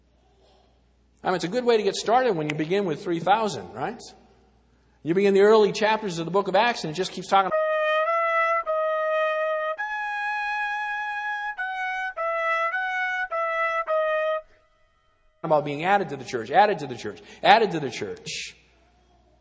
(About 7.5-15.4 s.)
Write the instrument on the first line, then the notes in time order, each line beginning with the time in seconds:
trumpet
7.50 D#5
8.05 E5
8.66 D#5
9.77 G#5
11.57 F#5
12.16 E5
12.71 F#5
13.30 E5
13.87 D#5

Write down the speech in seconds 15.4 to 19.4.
about being added to the church, added to the church, added to the church.